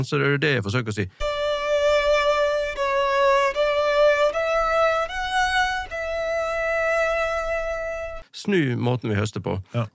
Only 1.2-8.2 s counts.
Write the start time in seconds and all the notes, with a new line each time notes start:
1.20 D5
2.75 C#5
3.54 D5
4.32 E5
5.08 F#5
5.90 E5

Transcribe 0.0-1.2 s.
Så det er det jeg forsøker å si.